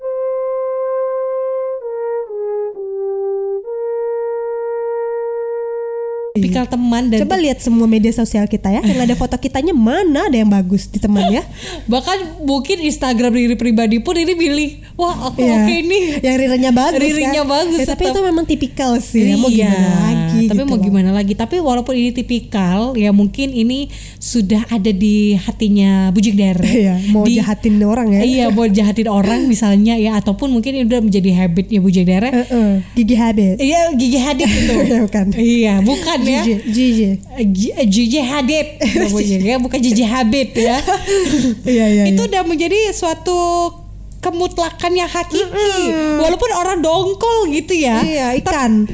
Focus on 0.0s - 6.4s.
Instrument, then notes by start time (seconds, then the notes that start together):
horn
0.00 C5
1.81 A#4
2.26 G#4
2.74 G4
3.63 A#4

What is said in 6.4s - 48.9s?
Tipikal teman dan Coba lihat semua media sosial kita ya, yang ada foto kitanya mana ada yang bagus di teman ya? bahkan mungkin Instagram diri pribadi pun ini pilih wah aku Iya. oke nih Yang rirenya bagus Rirenya kan? bagus Ya, tapi tetap. itu memang tipikal sih. ya. Mau Iya, gimana lagi? tapi gitu mau loh. gimana lagi tapi walaupun ini tipikal ya mungkin ini sudah ada di hatinya Bujik Dare Iya, mau Di- jahatin orang ya. iya mau jahatin orang misalnya ya ataupun mungkin ini udah menjadi habitnya Bujik Dare Heeh, Gigi habit. iya Gigi Hadid itu bukan. iya bukan ya Gigi, Gigi. Gigi Hadid ya bukan Gigi Habib ya Iya, iya. itu iya. udah menjadi suatu kemutlakan yang hakiki walaupun orang dongkol gitu ya Iya, ikan.